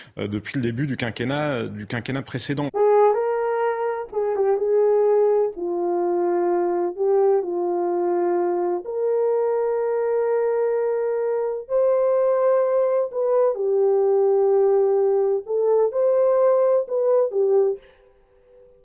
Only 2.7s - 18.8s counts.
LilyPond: \new Staff \with { instrumentName = "horn" } { \time 4/4 \tempo 4 = 127 gis'4 ais'2 gis'8 g'8 | gis'2 f'2~ | f'4 g'4 f'2~ | f'4 ais'2.~ |
ais'2. c''4~ | c''2 b'4 g'4~ | g'2. a'4 | c''2 b'4 g'4 | }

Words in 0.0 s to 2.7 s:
euh, depuis le début du quinquennat, du quinquennat précédent.